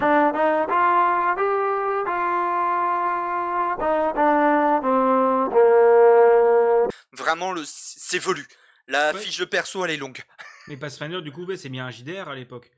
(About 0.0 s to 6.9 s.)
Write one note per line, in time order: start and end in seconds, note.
0.00 0.34 D4
0.34 0.68 D#4
0.69 1.36 F4
1.36 2.05 G4
2.05 3.78 F4
3.80 4.14 D#4
4.15 4.82 D4
4.82 5.50 C4
5.51 6.89 A#3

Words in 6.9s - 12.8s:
vraiment, le, c'est velu. La Ouais. fiche de perso, elle est longue. Mais Pathfinder, du coup, ouais, c'est bien un JDR à l'époque.